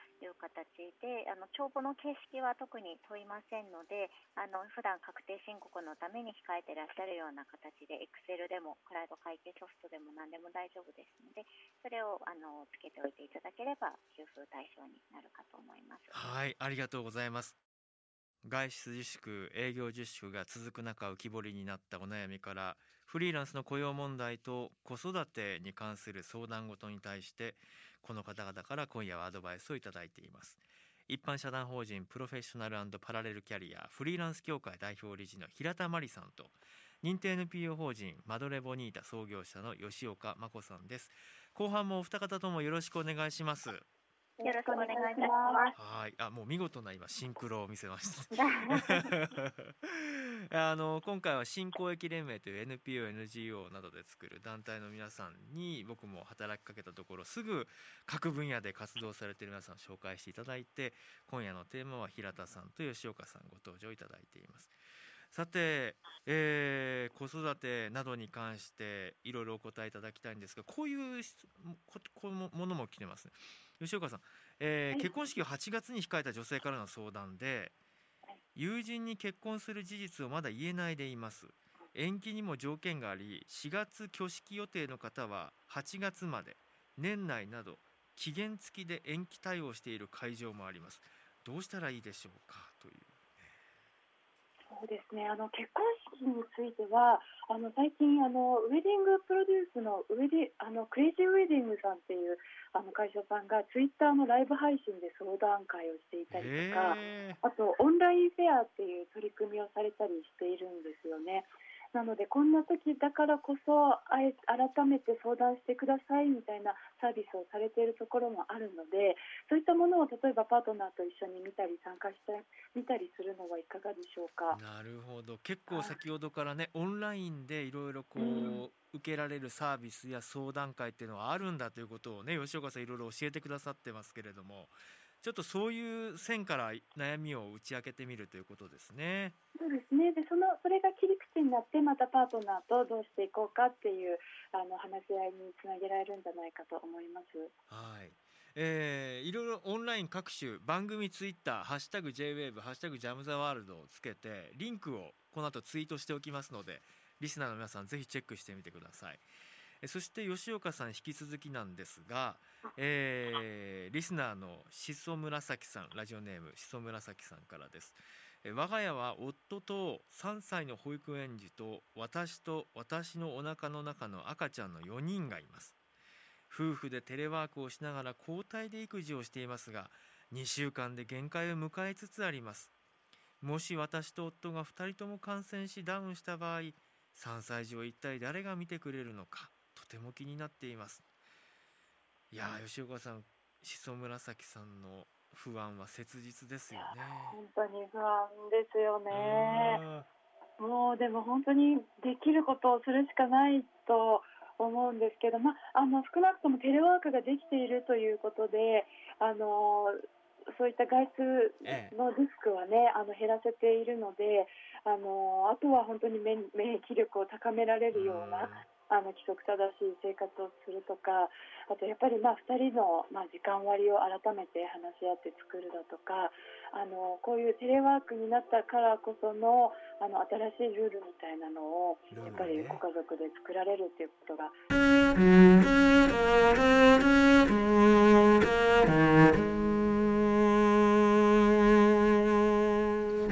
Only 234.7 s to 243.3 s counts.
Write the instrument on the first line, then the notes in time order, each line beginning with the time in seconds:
cello
234.70 C#4
235.16 F#3
235.63 C#4
236.09 A#3
236.56 C4
237.01 C#4
237.48 G#3
238.43 A#3
238.87 D#3
239.35 G#3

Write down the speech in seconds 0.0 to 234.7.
いう形で、あの帳簿の形式は特に問いませんので、あの普段確定申告のために控えていらっしゃるような形で、エクセルでもクラウド会計ソフトでも何でも大丈夫ですので、それをあのつけておいていただければ給付対象になるかと思います。はい、ありがとうございます。外出自粛営業自粛が続く中浮き彫りになったお悩みからフリーランスの雇用問題と子育てに関する相談事に対してこの方々から今夜はアドバイスをいただいています。一般社団法人プロフェッショナルパラレルキャリアフリーランス協会代表理事の平田真理さんと 認定 NPO 法人マドレボニータ創業者の吉岡真子さんです。後半もお二方ともよろしくお願いします。よろしくお願いします。はい、あ、もう見事な今シンクロを見せました。あの今回は新公益連盟という NPO、NGO などで作る団体の皆さんに僕も働きかけたところすぐ 各分野で活動されている皆さんを紹介していただいて今夜のテーマは平田さんと吉岡さんご登場いただいています。さて、えー、子育てなどに関していろいろお答えいただきたいんですがこういうここものも来てますね。吉岡さん、えーはい、結婚式を8月に控えた女性からの相談で 友人に結婚する事実をまだ言えないでいます。延期にも条件があり4月挙式予定の方は8月まで 年内など期限付きで延期対応している会場もあります。どうしたらいいでしょうかというそうですねあの結婚式についてはあの最近あのウェディングプロデュースのウェディあのクレイジーウェディングさんっていうあの会社さんがツイッターのライブ配信で相談会をしていたりとかあとオンラインフェアっていう取り組みをされたりしているんですよね。なのでこんな時だからこそ改めて相談してくださいみたいなサービスをされているところもあるのでそういったものを例えばパートナーと一緒に見たり参加してみたりするのはいかがでしょうか。なるほど。結構先ほどからねオンラインでいろいろこう、うん。受けられるサービスや相談会っていうのはあるんだということをね吉岡さんいろいろ教えてくださってますけれどもちょっとそういう線から悩みを打ち明けてみるということですね。そうですね。で、そのそれが切り口になってまたパートナーとどうしていこうかっていうあの話し合いにつなげられるんじゃないかと思います。はい。えー、いろいろオンライン各種番組ツイッターハッシュタグ JWAVE ハッシュタグジャムザワールドをつけてリンクをこの後ツイートしておきますので リスナーの皆さんぜひチェックしてみてください。そして吉岡さん引き続きなんですが、えー、リスナーのしそ紫さんラジオネームしそ紫さんからです。我が家は夫と3歳の保育園児と私と私のお腹の中の赤ちゃんの4人がいます。夫婦でテレワークをしながら交代で育児をしていますが 2週間で限界を迎えつつあります。もし私と夫が2人とも感染しダウンした場合3歳児を一体誰が見てくれるのかとても気になっています。いや吉岡さんしそ紫さんの不安は切実ですよね。本当に不安ですよね。もうでも本当にできることをするしかないと思うんですけど、まあ、あの少なくともテレワークができているということであのそういった外出のリスクはね、あの減らせているのであのあとは本当に免疫力を高められるようなあの規則正しい生活をするとか あとやっぱりまあ2人のまあ時間割を改めて話し合って作るだとか あのこういうテレワークになったからこそのあの新しいルールみたいなのをやっぱりご家族で作られるっていうことが